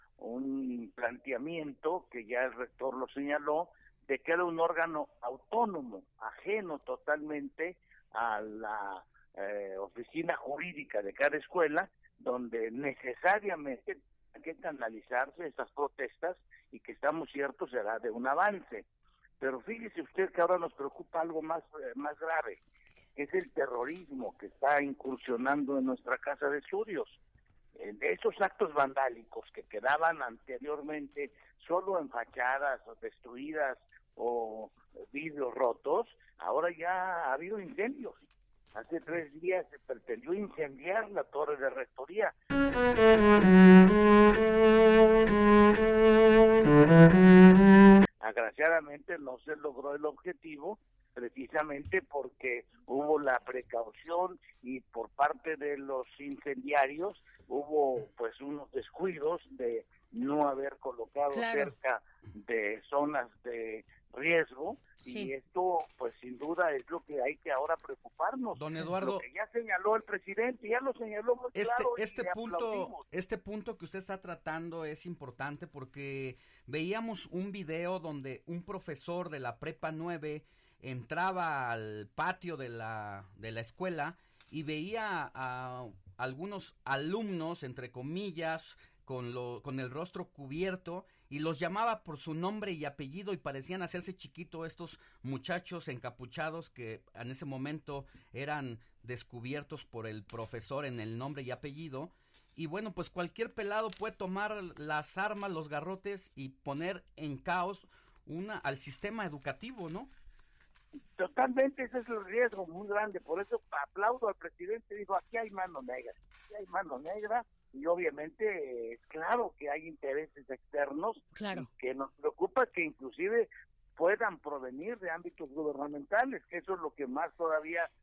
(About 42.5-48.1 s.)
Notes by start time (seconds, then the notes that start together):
42.50 C#4
42.73 B3
42.96 A3
43.18 G#3
43.42 F#3
43.88 G#3
44.35 A3
45.29 G#3
45.75 A3
46.65 D3
46.87 E3
47.12 F#3
47.55 G3